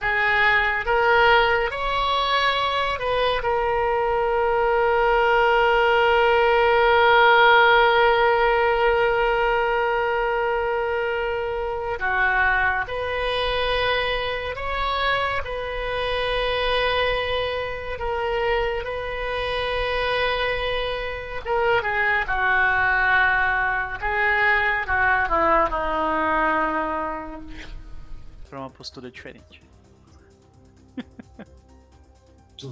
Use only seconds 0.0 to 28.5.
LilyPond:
\new Staff \with { instrumentName = "oboe" } { \time 4/4 \tempo 4 = 70 gis'4 ais'4 cis''4. b'8 | ais'1~ | ais'1~ | ais'2 fis'4 b'4~ |
b'4 cis''4 b'2~ | b'4 ais'4 b'2~ | b'4 ais'8 gis'8 fis'2 | gis'4 fis'8 e'8 dis'2 | }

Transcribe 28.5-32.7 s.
pra uma postura diferente. Tu